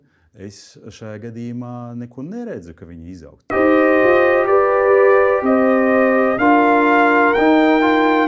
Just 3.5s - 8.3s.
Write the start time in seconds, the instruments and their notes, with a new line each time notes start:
3.50 tuba D#4, trombone G4, horn C5, trumpet D#5
4.03 tuba F4
4.46 tuba G4, horn B4, trumpet D5
5.41 tuba C4, horn C5, trumpet D#5
6.37 tuba D4, trombone F4, horn A#4, trumpet F5
7.33 tuba D#4, trombone D#4, trumpet G5
7.81 trombone F4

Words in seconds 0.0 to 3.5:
Uh, Es šajā gadījumā neko neredzu, ka viņi izaugtu.